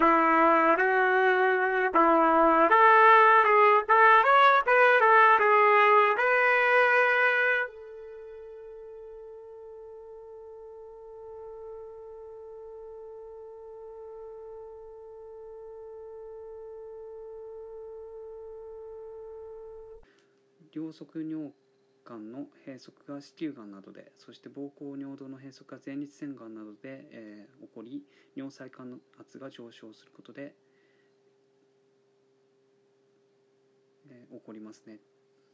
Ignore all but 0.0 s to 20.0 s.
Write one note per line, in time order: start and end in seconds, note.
0.00 0.77 E4
0.77 1.92 F#4
1.94 2.70 E4
2.70 3.44 A4
3.44 3.82 G#4
3.88 4.23 A4
4.23 4.62 C#5
4.66 5.00 B4
5.00 5.38 A4
5.39 6.16 G#4
6.17 7.67 B4
7.67 19.98 A4